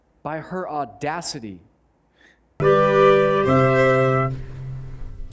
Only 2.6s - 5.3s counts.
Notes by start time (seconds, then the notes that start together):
2.60 G3 G4 B4 D5
3.44 C3 C5 E5